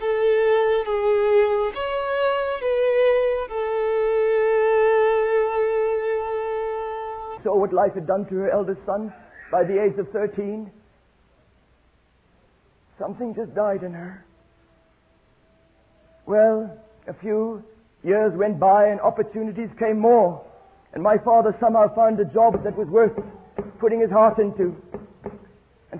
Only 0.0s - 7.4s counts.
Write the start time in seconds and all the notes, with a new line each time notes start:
0.00 A4
0.85 G#4
1.74 C#5
2.61 B4
3.47 A4